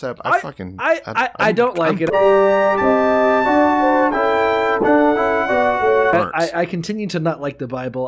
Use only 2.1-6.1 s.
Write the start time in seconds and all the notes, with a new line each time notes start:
2.10 G3 G4 D5 A#5
2.77 C4 D#5 A5
3.45 D4 F#4 D5
3.80 C5
4.11 C#4 E4 A4 G5
4.82 D4 F#5
5.15 C#4 E4
5.46 B3 F#4 D5
5.80 A3 C#5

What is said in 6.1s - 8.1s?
I. I, I continue to not like the Bible.